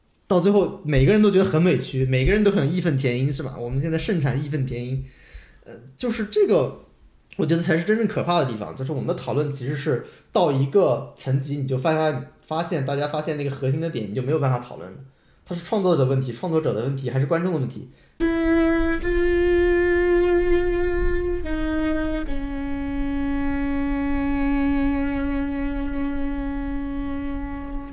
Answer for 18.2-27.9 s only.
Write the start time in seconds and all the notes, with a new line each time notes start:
18.20 E4
19.02 F4
21.43 D#4
22.27 C#4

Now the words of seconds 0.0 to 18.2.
到最后，每个人都觉得很委屈，每个人都很义愤填膺，是吧？我们现在盛产义愤填膺，呃，就是这个，我觉得才是真正可怕的地方。就是我们的讨论其实是到一个层级，你就发现发现大家发现那个核心的点，你就没有办法讨论了。它是创作者的问题、创作者的问题，还是观众的问题，